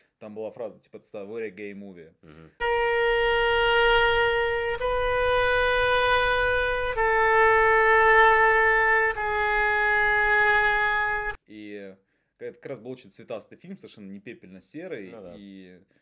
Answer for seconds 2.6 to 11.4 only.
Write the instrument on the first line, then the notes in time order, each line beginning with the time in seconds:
oboe
2.60 A#4
4.80 B4
6.95 A4
9.15 G#4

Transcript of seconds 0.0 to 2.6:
там была фраза, типа, это very gay movie. Угу.